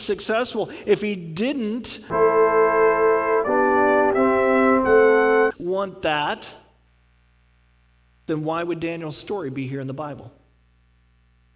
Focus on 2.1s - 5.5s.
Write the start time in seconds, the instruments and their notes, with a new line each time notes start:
2.10 tuba A3, trombone E4, horn A4, trumpet C5
3.43 tuba B3, trombone D4, horn G4, trumpet D5
4.14 tuba C4, trombone C4, trumpet E5
4.82 tuba A3, horn A4, trumpet F#5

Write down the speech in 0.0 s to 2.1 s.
successful. If he didn't